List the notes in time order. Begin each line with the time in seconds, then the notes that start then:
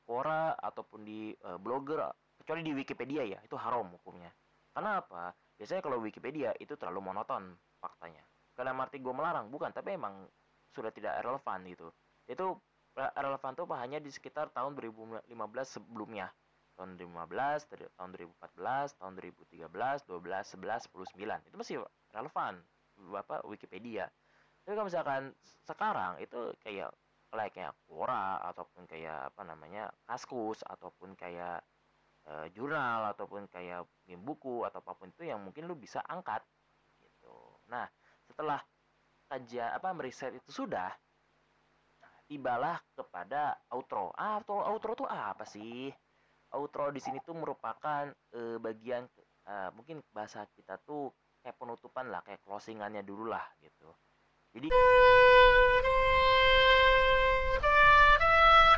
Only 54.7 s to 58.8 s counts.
54.70 B4
55.83 C5
57.62 D5
58.19 E5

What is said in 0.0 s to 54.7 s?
Quora ataupun di eh, blogger kecuali di Wikipedia ya itu haram hukumnya. Karena apa biasanya kalau Wikipedia itu terlalu monoton faktanya. Karena arti gue melarang bukan tapi emang sudah tidak relevan gitu. Itu re- relevan tuh hanya di sekitar tahun 2015 sebelumnya. Tahun 2015 dari tahun 2014 tahun 2013 12 11 10 9 itu masih relevan bapak Wikipedia tapi kalau misalkan sekarang itu kayak kayak Quora ataupun kayak apa namanya Kaskus ataupun kayak eh, jurnal ataupun kayak game buku atau apa pun itu yang mungkin lu bisa angkat gitu. Nah, setelah kajian apa meriset itu sudah tibalah kepada outro. Ah, outro, outro tuh apa sih? Outro di sini tuh merupakan eh, bagian eh, mungkin bahasa kita tuh kayak penutupan lah, kayak closingannya dulu lah gitu. Jadi